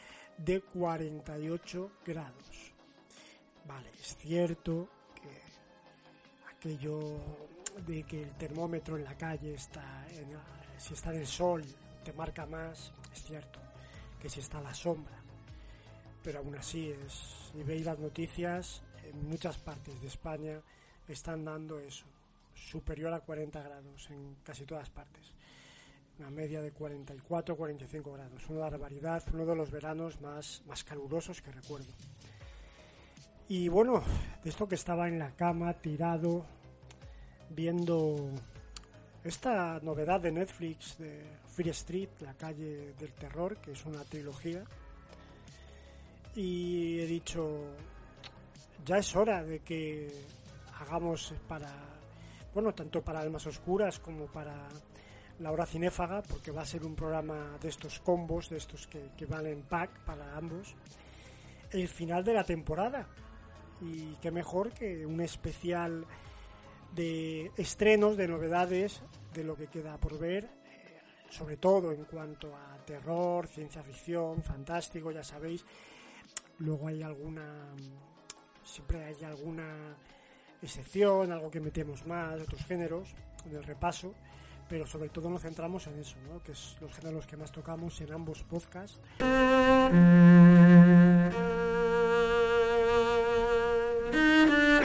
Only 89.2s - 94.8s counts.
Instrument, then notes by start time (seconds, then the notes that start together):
cello
89.20 C4
89.91 F3
91.31 A#3
94.13 D#4
94.47 D4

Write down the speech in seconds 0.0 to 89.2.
de 48 grados. Vale, es cierto que aquello de que el termómetro en la calle está, si está en el sol, te marca más, es cierto, que si está la sombra pero aún así es, si veis las noticias, en muchas partes de España están dando eso, superior a 40 grados en casi todas partes. Una media de 44 45 grados. Una barbaridad, uno de los veranos más, más calurosos que recuerdo. Y bueno, de esto que estaba en la cama, tirado, viendo esta novedad de Netflix de Free Street, la calle del terror, que es una trilogía y he dicho, ya es hora de que hagamos para, bueno, tanto para Almas Oscuras como para la hora cinéfaga, porque va a ser un programa de estos combos, de estos que, que van en pack para ambos, el final de la temporada. Y qué mejor que un especial de estrenos, de novedades, de lo que queda por ver, eh, sobre todo en cuanto a terror, ciencia ficción, fantástico, ya sabéis, Luego hay alguna, siempre hay alguna excepción, algo que metemos más, otros géneros, en el repaso, pero sobre todo nos centramos en eso, ¿no? que es los géneros que más tocamos en ambos podcasts,